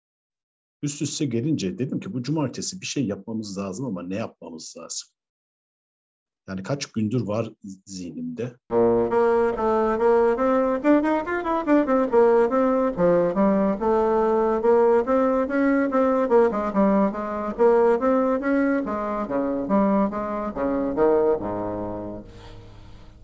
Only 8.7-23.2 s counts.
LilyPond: \new Staff \with { instrumentName = "bassoon" } { \time 4/4 \tempo 4 = 142 ais,4 ais4 a4 ais4 | c'4 d'8 dis'8 f'8 e'8 d'8 c'8 | ais4 c'4 f4 g4 | a2 ais4 c'4 |
cis'4 c'4 ais8 gis8 g4 | gis4 ais4 c'4 cis'4 | gis4 cis4 g4 gis4 | cis4 dis4 gis,2 | }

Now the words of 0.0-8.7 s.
Üst üste gelince dedim ki bu cumartesi bir şey yapmamız lazım ama ne yapmamız lazım? Yani kaç gündür var zihnimde.